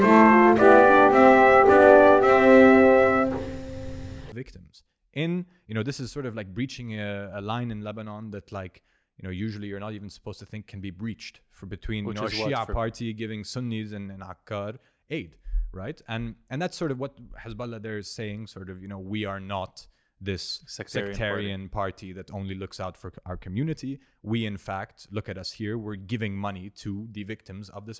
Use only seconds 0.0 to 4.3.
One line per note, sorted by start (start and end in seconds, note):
0.00 0.57 A3
0.00 0.30 E4
0.00 0.57 A4
0.00 0.55 C5
0.30 0.57 F4
0.57 1.11 B3
0.57 0.84 E4
0.57 3.30 G4
0.57 1.12 D5
0.87 1.11 D4
1.11 1.66 C4
1.11 1.68 E5
1.68 2.23 B3
1.68 2.21 D4
1.68 2.21 D5
2.21 3.30 C4
2.21 3.32 C4
2.21 3.30 E5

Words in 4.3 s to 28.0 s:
victims. In, you know, this is sort of like breaching a, a line in Lebanon that, like, you know, usually you're not even supposed to think can be breached for between Which you know, a Shia party giving Sunnis and, and Akkar aid, right? And and that's sort of what Hezbollah there is saying, sort of, you know, we are not this Sectarian sectarian, party. that only looks out for our community. We, in fact, look at us here, we're giving money to the victims of this